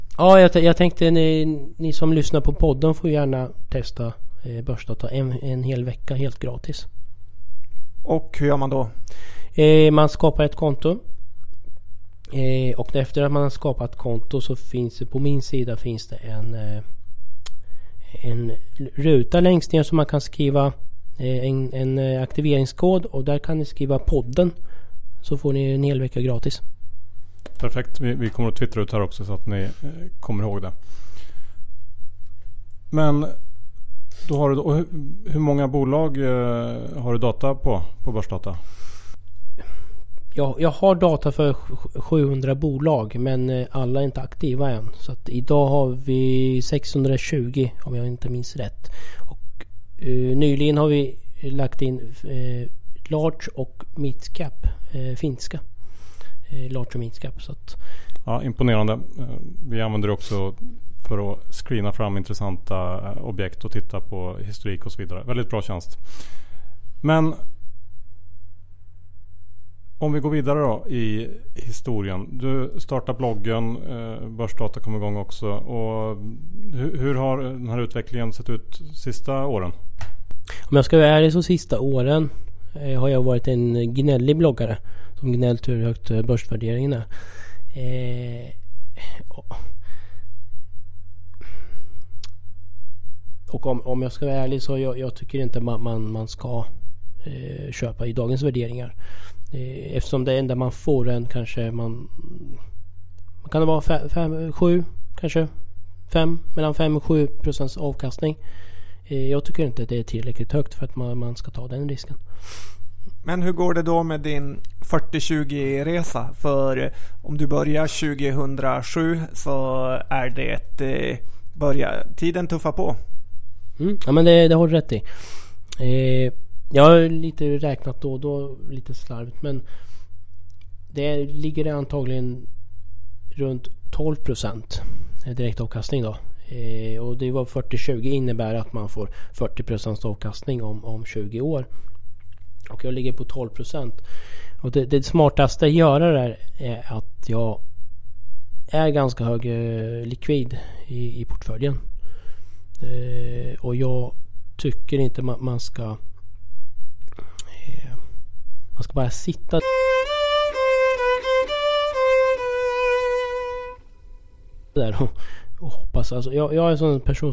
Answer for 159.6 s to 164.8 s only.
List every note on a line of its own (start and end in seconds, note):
159.60 160.05 C5
160.05 160.51 D5
160.54 160.97 C5
160.97 161.20 B4
161.23 161.46 C5
161.48 161.93 D5
161.93 162.36 C5
162.36 163.76 B4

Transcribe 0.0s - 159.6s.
Ja, jag, jag tänkte ni, ni, som lyssnar på podden får gärna testa eh, Börsdata en, en hel vecka helt gratis. Och hur gör man då? Eh, man skapar ett konto Eh, och efter att man har skapat konto så finns det på min sida finns det en, eh, en ruta längst ner som man kan skriva eh, en, en eh, aktiveringskod och där kan ni skriva podden. Så får ni en hel vecka gratis. Perfekt. Vi, vi kommer att twittra ut här också så att ni eh, kommer ihåg det. Men då har du, hur, hur många bolag eh, har du data på, på Börsdata? jag, jag har data för 700 bolag men eh, alla är inte aktiva än. Så att idag har vi 620 om jag inte minns rätt. Och Uh, nyligen har vi lagt in uh, large och midcap, uh, finska. Uh, large midcap. Så att, ja, imponerande. Vi använder det också för att screena fram intressanta objekt och titta på historik och så vidare. Väldigt bra tjänst. Men om vi går vidare då i historien. Du startar bloggen, eh, Börsdata kom igång också. Och hur, har den här utvecklingen sett ut sista åren? Om jag ska vara ärlig så sista åren eh, Eh, har jag varit en gnällig bloggare. Som gnällt hur högt eh, börsvärderingen är. Eh, och om, om jag ska vara ärlig så jag, jag tycker inte man, man, man ska eh, köpa i dagens värderingar. Eh, eftersom det enda man får en kanske man... man kan det vara 5, 7 kanske? 5, mellan 5 och 7 procents avkastning. Eh, jag tycker inte det är tillräckligt högt för att man, man ska ta den risken. Men hur går det då med din 40-20 resa? För om du börjar 2007 så är det eh, börja, tiden tuffa på. Mm, ja men det, det har du rätt i. Eh, jag har lite räknat då och då lite slarvigt men det ligger antagligen runt 12 procent direktavkastning då. Eh, och det var 40-20 innebär att man får 40 avkastning om, om 20 år. Och jag ligger på 12. Och det, det smartaste att göra där är att jag är ganska hög eh, likvid i, i portföljen. Eh, och jag tycker inte man, man ska eh, man ska bara sitta